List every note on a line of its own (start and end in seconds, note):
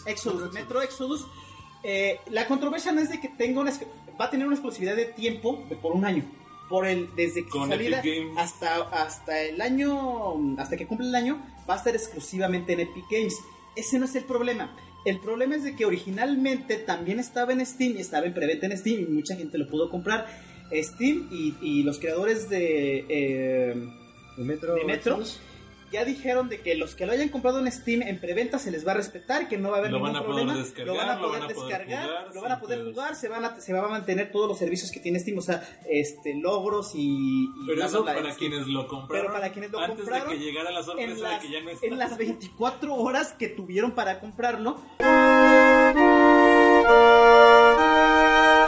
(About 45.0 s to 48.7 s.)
45.00 45.92 C4
45.00 45.94 D#4
45.00 45.93 C5
45.00 45.92 G#5
45.92 46.85 D4
45.92 46.83 F4
45.92 46.87 A#4
45.92 46.82 A#5
46.82 47.76 A#3
46.82 48.67 A#4
46.82 47.77 D5
46.82 47.75 F5
47.76 48.67 D#4
47.76 48.67 D#5
47.76 48.67 G5